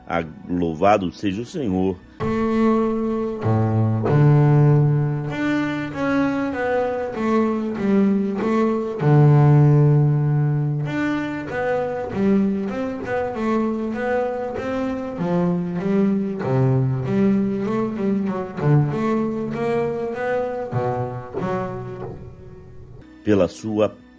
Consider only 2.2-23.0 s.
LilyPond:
\new Staff \with { instrumentName = "double bass" } { \time 4/4 \tempo 4 = 97 a2 a,4 d4~ | d4 d'4 cis'4 b4 | a4 g4 a4 d4~ | d2 d'4 b4 |
g4 c'8 b8 a4 b4 | c'4 f4 g4 c4 | g4 a8 g8 fis8 d8 a4 | ais4 b4 b,4 fis4 | }